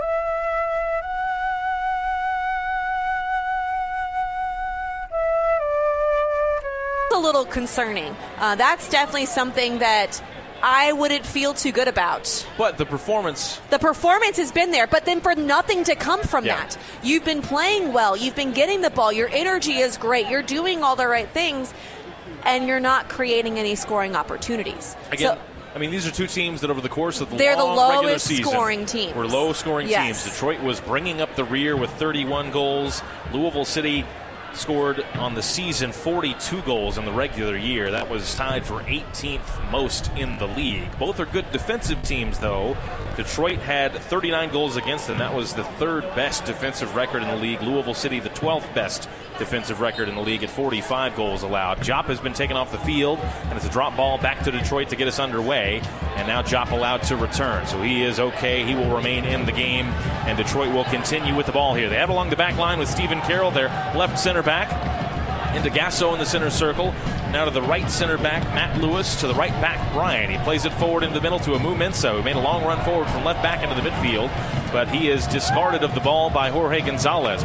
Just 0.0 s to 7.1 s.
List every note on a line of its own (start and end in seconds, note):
0.00 1.01 E5
1.01 5.08 F#5
5.11 5.59 E5
5.59 6.61 D5
6.62 7.10 C#5